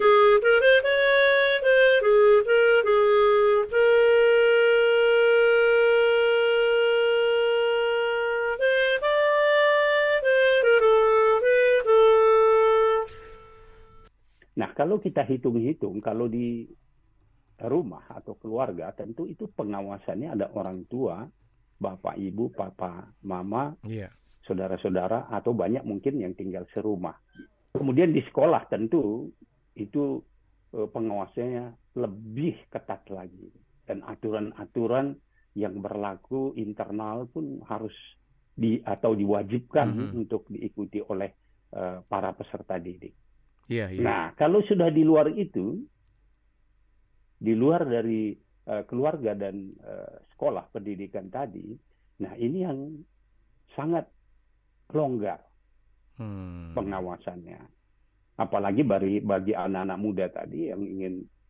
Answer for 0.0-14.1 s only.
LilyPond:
\new Staff \with { instrumentName = "clarinet" } { \time 4/4 \tempo 4 = 147 gis'4 ais'8 c''8 cis''2 | c''4 gis'4 ais'4 gis'4~ | gis'4 ais'2.~ | ais'1~ |
ais'1~ | ais'4 c''4 d''2~ | d''4 c''4 ais'8 a'4. | b'4 a'2. | }